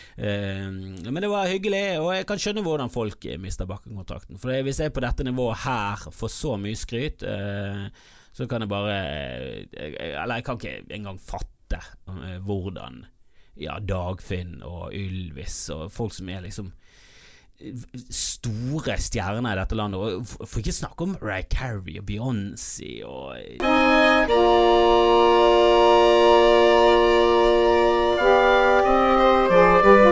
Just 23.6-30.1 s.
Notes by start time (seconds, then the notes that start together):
23.60 C4 D#4 D#5 G#5
24.26 A#3 F4 D5 A#5
28.17 B3 G4 F5
28.84 C4 D#5
29.18 C5
29.49 F3 G#4 D5
29.81 G3 G4 B4
29.99 F4